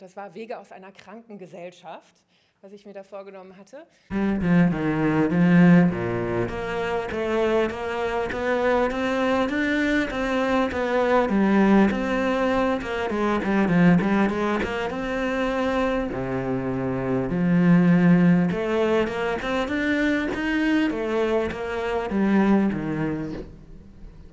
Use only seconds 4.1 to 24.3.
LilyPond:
\new Staff \with { instrumentName = "cello" } { \time 4/4 \tempo 4 = 100 g8 f8 dis4 f4 ais,4 | ais4 a4 ais4 b4 | c'4 d'4 c'4 b4 | g4 c'4. ais8 gis8 g8 |
f8 g8 gis8 ais8 c'2 | c2 f2 | a4 ais8 c'8 d'4 dis'4 | a4 ais4 g4 dis4 | }